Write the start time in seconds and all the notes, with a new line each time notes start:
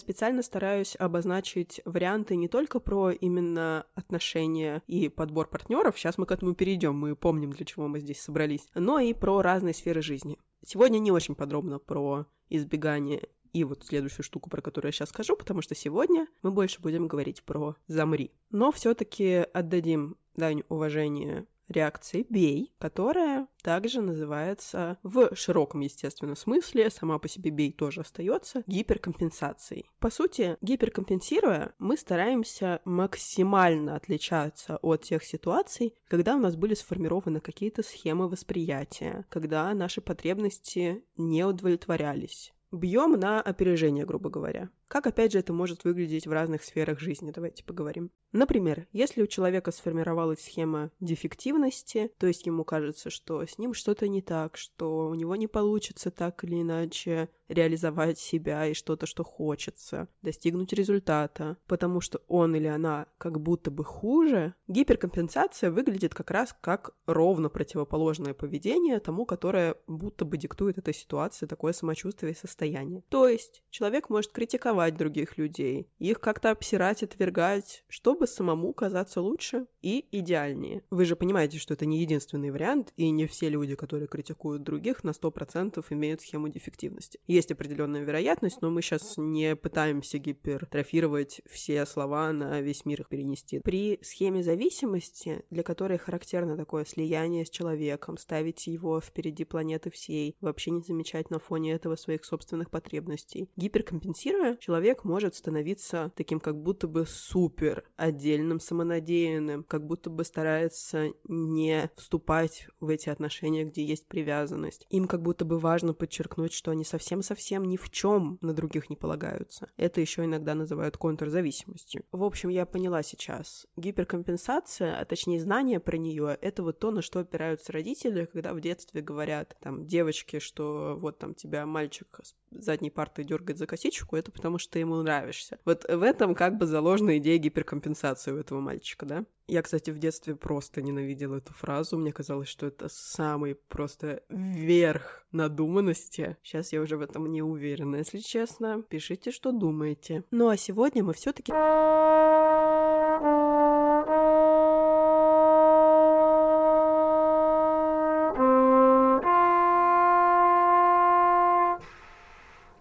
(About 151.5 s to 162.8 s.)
151.50 D#4
153.20 D4
154.06 D#4
158.36 C4
159.23 F4